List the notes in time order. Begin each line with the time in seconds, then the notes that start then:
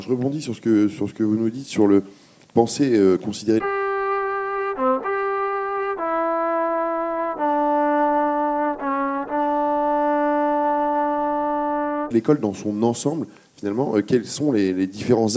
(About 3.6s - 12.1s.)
3.60 G4
4.76 C4
5.04 G4
5.97 E4
7.37 D4
8.80 C#4
9.28 D4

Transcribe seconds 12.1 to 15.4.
l'école dans son ensemble. finalement, quels sont les, différents